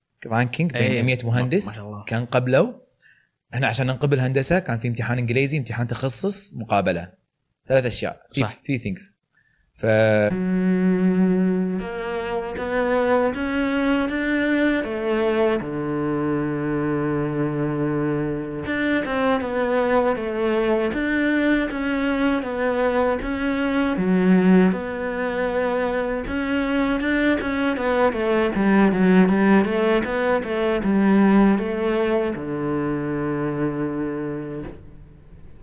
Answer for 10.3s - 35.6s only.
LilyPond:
\new Staff \with { instrumentName = "cello" } { \time 4/4 \tempo 4 = 79 fis2 ais4 b4 | cis'4 d'4 a4 d4~ | d2. d'8 c'8 | b4 a4 d'4 cis'4 |
b4 cis'4 fis4 b4~ | b4 cis'4 d'8 cis'8 b8 a8 | g8 fis8 g8 a8 b8 a8 g4 | a4 d2. | }